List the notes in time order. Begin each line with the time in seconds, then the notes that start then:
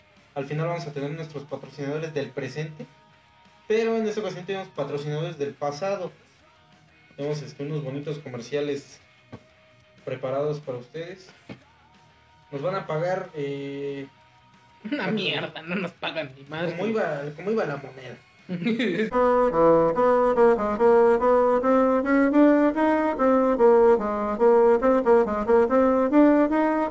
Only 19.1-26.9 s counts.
19.11 B3
19.51 E3
19.94 B3
20.35 A#3
20.57 G#3
20.78 A#3
21.19 B3
21.61 C4
22.03 C#4
22.31 D4
22.74 D#4
23.17 C4
23.57 A#3
23.97 G#3
24.38 A#3
24.81 C4
25.05 A#3
25.25 G#3
25.46 A#3
25.68 C4
26.10 D4
26.49 D#4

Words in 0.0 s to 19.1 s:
Al final vamos a tener nuestros patrocinadores del presente. Pero en esta ocasión tenemos patrocinadores del pasado. Tenemos este, unos bonitos comerciales preparados para ustedes. Nos van a pagar eh, Una mierda, no nos pagan ni madre. como, iba, como iba la moneda.